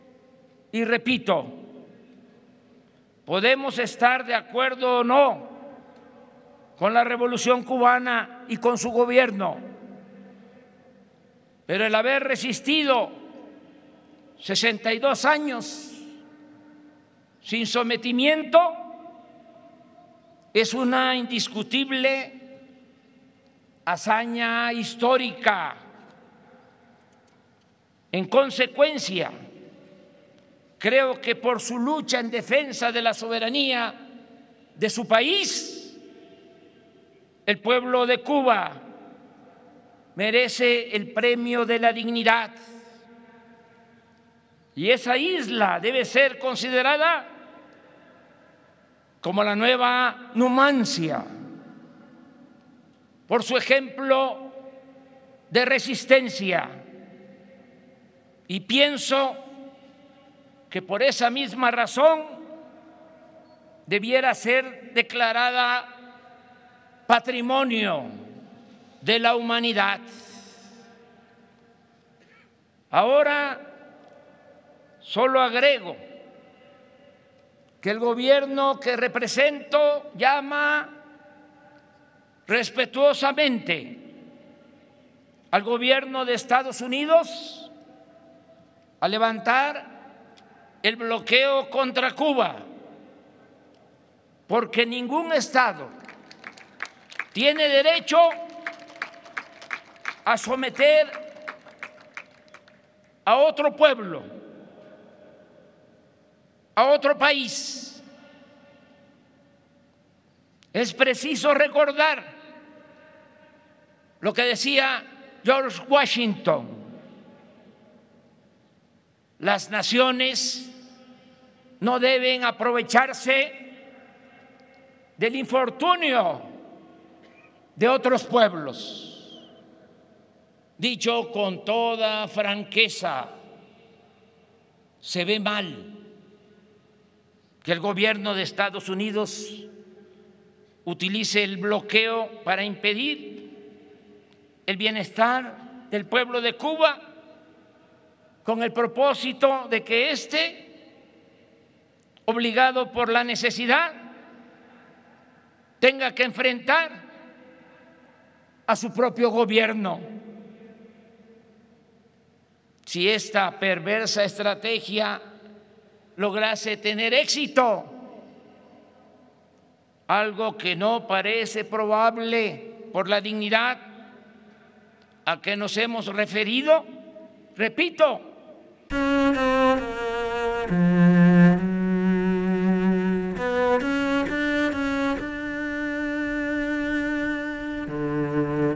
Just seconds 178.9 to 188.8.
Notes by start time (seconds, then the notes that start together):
178.91 C#4
179.34 C4
179.78 A#3
180.69 F3
181.57 F#3
183.37 B3
183.80 C#4
184.29 D4
184.72 C#4
185.19 D4
187.87 D3